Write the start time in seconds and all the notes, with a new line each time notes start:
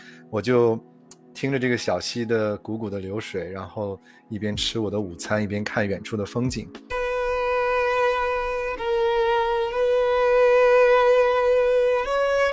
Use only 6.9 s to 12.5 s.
6.90 B4
8.77 A#4
9.71 B4
12.05 C#5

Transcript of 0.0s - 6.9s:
我就听着这个小溪的汩汩的流水，然后一边吃我的午餐，一边看远处的风景。